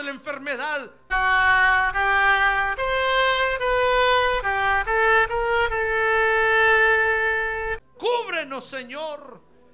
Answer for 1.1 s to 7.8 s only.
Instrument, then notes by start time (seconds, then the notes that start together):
oboe
1.10 F#4
1.93 G4
2.77 C5
3.59 B4
4.42 G4
4.85 A4
5.29 A#4
5.69 A4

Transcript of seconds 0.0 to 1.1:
la enfermedad.